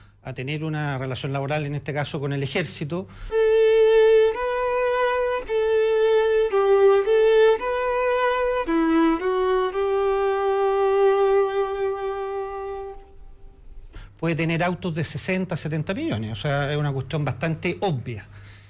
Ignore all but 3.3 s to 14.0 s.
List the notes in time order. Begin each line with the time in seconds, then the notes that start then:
3.30 A4
4.34 B4
5.48 A4
6.51 G4
7.05 A4
7.59 B4
8.66 E4
9.20 F#4
9.72 G4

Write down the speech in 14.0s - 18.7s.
puede tener autos de 60, 70 millones. O sea, es una cuestión bastante obvia.